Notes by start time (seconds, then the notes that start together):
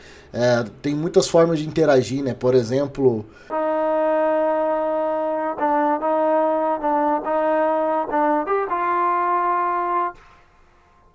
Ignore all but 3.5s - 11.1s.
3.50 D#4
5.59 D4
6.00 D#4
6.80 D4
7.24 D#4
8.10 D4
8.46 G4
8.69 F4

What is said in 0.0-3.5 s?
É, tem muitas formas de interagir, né? Por exemplo,